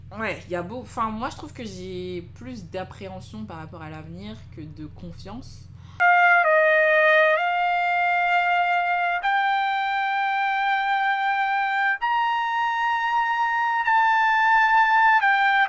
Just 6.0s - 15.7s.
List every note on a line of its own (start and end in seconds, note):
6.00 6.44 F5
6.44 7.36 D#5
7.36 9.21 F5
9.22 11.99 G5
12.00 13.84 A#5
13.84 15.21 A5
15.21 15.67 G5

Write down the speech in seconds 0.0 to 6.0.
ouais, il y a beau... Enfin, moi, je trouve que j'ai plus d'appréhension par rapport à l'avenir que de confiance.